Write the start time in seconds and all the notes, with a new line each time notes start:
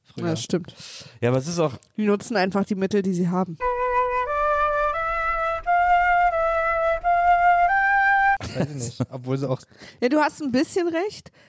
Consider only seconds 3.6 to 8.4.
3.60 B4
4.26 D5
4.93 E5
5.65 F5
6.31 E5
7.03 F5
7.68 G5